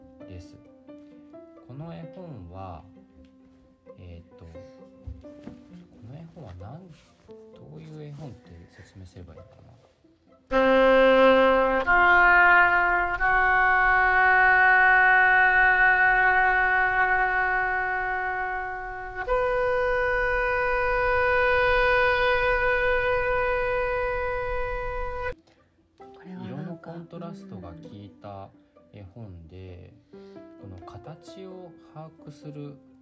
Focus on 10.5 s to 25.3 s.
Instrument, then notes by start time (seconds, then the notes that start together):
oboe
10.51 C4
11.85 F4
13.18 F#4
19.27 B4